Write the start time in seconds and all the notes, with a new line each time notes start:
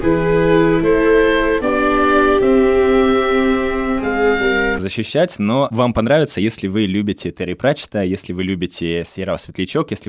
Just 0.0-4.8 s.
0.00 E3 E4 G#4 B4
0.81 A3 A4 C5
1.60 B3 D4 G4 D5
2.41 C4 E5
3.98 G#3 G#4 F5
4.39 G3 A#4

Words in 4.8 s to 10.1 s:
защищать, но вам понравится, если вы любите Терри Пратчета, если вы любите сериал «Светлячок», если